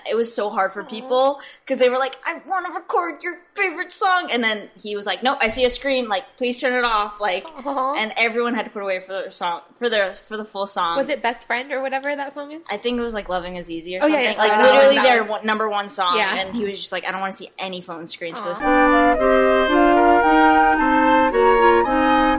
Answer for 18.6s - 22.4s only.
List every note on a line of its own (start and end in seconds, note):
18.60 19.17 B3
18.60 19.15 D4
18.60 19.14 D5
18.60 18.88 G5
18.92 19.14 F5
19.14 19.67 C4
19.14 19.68 G4
19.14 19.95 C5
19.14 19.68 D#5
19.67 20.21 D4
19.67 20.22 F4
19.74 20.22 F5
19.95 20.76 A#4
20.22 20.77 D#4
20.22 21.30 D#4
20.22 20.76 G5
20.77 21.32 C4
20.77 21.31 C5
20.77 21.31 A5
21.30 21.84 A#3
21.30 21.57 F#4
21.30 21.84 C#5
21.30 21.84 A#5
21.58 21.85 F4
21.84 22.38 C4
21.84 22.38 D#4
21.84 22.38 D#5
21.84 22.38 G#5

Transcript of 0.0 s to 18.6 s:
it was so hard for people because they were like, "I want to record your favorite song," and then he was like, "Nope, I see a screen. Like, please turn it off." Like, Aw. and everyone had to put away for their song for their for the full song. Was it Best Friend or whatever that song is? I think it was like "Loving Is Easy" or Oh, something. yeah, yeah, like literally their one. number one song, Yeah. and he was just like, "I don't want to see any phone screens for this